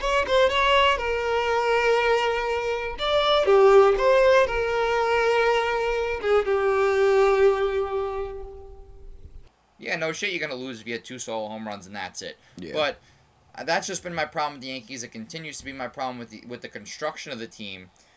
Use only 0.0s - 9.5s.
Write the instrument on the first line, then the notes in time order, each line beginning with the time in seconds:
violin
0.00 C#5
0.27 C5
0.49 C#5
0.97 A#4
2.98 D5
3.45 G4
3.98 C5
4.46 A#4
6.21 G#4
6.45 G4